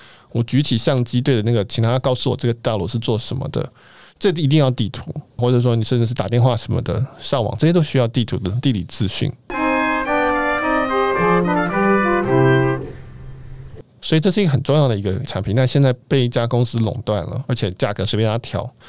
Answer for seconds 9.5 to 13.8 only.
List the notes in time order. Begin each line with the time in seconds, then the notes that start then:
9.50 C4 D#4 C5 G#5
10.04 B3 D4 D5 G5
10.34 F5
10.59 C4 D#4 D#5
10.89 G4 C5
11.14 F3 G#4 D5
11.42 D4 B4 D#5
11.55 A4 F5
11.68 G3 G4 B4 D5
12.00 F4
12.24 C3 E4 G4 C5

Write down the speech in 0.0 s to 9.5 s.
我举起相机对着那个，请他告诉我这个大楼是做什么的，这一定要地图。或者说，你甚至是打电话什么的上网，这些都需要地图的地理资讯。